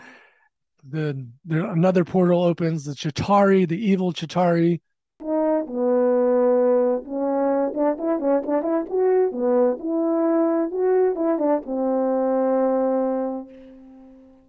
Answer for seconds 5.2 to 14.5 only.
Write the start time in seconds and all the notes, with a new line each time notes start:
5.20 D#4
5.66 B3
7.04 C#4
7.74 D4
7.98 E4
8.19 C#4
8.46 D4
8.62 E4
8.89 F#4
9.32 B3
9.79 E4
10.70 F#4
11.15 E4
11.38 D4
11.65 C4